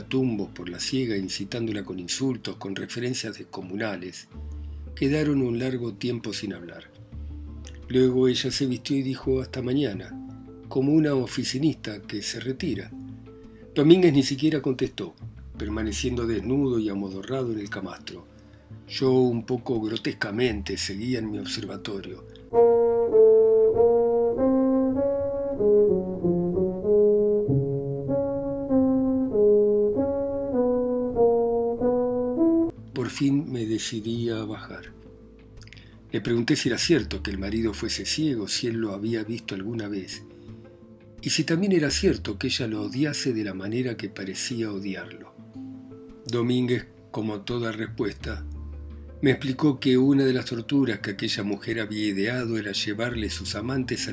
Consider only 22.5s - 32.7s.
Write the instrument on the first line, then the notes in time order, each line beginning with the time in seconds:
tuba
22.53 A#3
23.10 A3
23.74 A#3
24.37 C4
24.95 C#4
25.58 G#3
25.87 F#3
26.22 F3
26.54 F#3
26.82 G#3
27.48 C#3
28.07 C#4
28.69 C4
29.31 G#3
29.95 C#4
30.52 B3
31.15 A#3
31.80 B3
32.37 E4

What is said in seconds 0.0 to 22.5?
a tumbos por la ciega, incitándola con insultos, con referencias descomunales. Quedaron un largo tiempo sin hablar. Luego ella se vistió y dijo hasta mañana, como una oficinista que se retira. Domínguez ni siquiera contestó, permaneciendo desnudo y amodorrado en el camastro. Yo, un poco grotescamente, seguía en mi observatorio.